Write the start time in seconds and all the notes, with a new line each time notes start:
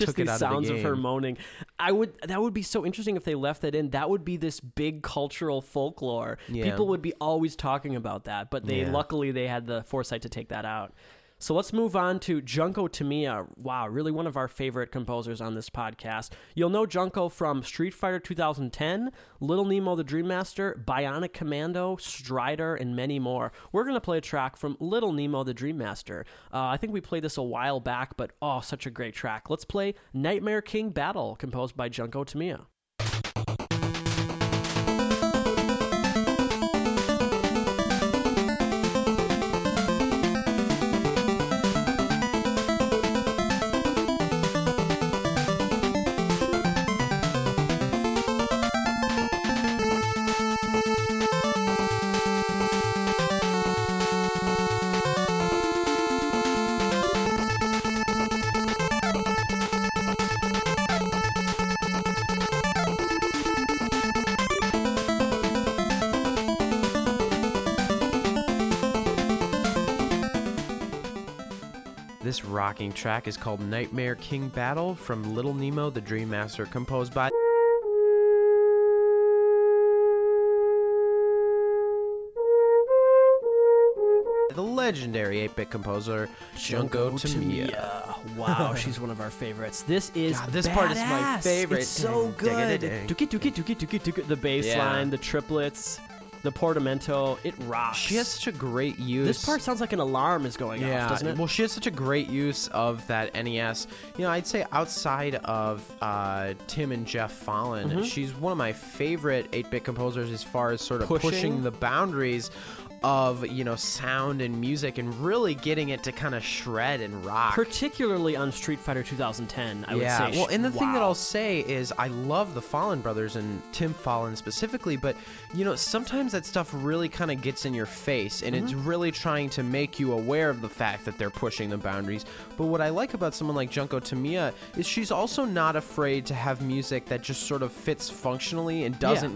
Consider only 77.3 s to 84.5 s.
77.30 A#4
77.82 G#4
82.36 A#4
82.87 C5
83.42 A#4
83.97 G#4
84.25 A#4